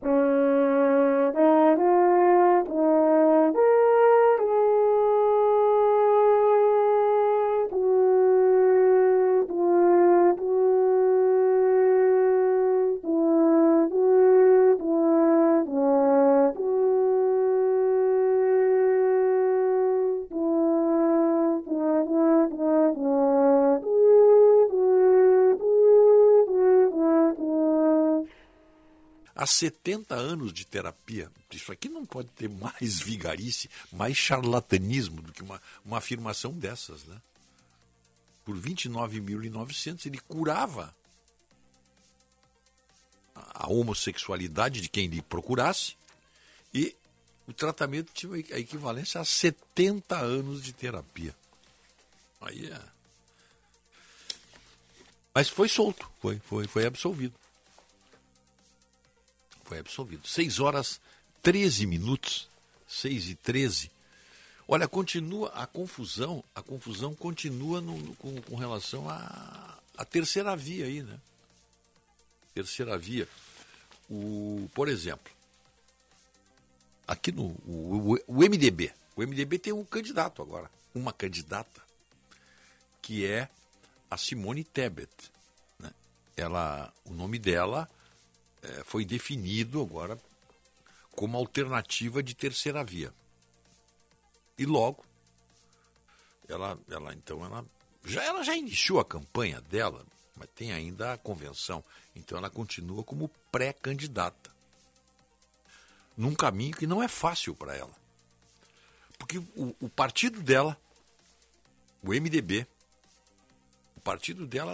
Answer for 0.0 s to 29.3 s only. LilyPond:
\new Staff \with { instrumentName = "horn" } { \time 4/4 \tempo 4 = 68 cis'4. dis'8 f'4 dis'4 | ais'4 gis'2.~ | gis'8. fis'2 f'4 fis'16~ | fis'2~ fis'8. e'4 fis'16~ |
fis'8. e'4 cis'4 fis'4~ fis'16~ | fis'2. e'4~ | e'8 dis'8 e'8 dis'8 cis'4 gis'4 | fis'4 gis'4 fis'8 e'8 dis'4 | }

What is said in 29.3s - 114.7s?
a 70 anos de terapia. Isso aqui não pode ter mais vigarice, mais charlatanismo do que uma, uma afirmação dessas, né? Por 29.900 ele curava a homossexualidade de quem lhe procurasse e o tratamento tinha a equivalência a 70 anos de terapia. Aí é. Mas foi solto, foi, foi, foi absolvido. Foi absolvido. 6 horas 13 minutos, 6 e 13. Olha, continua a confusão, a confusão continua no, com, com relação à terceira via aí, né? Terceira via. O, por exemplo, aqui no o, o, MDB, o MDB tem um candidato agora, uma candidata, que é a Simone Tebet. Né? Ela, o nome dela é, foi definido agora como alternativa de terceira via. E logo, ela, ela então, ela já, ela já iniciou a campanha dela mas tem ainda a convenção. Então ela continua como pré-candidata. Num caminho que não é fácil para ela. Porque o, o, partido dela, o MDB, o partido dela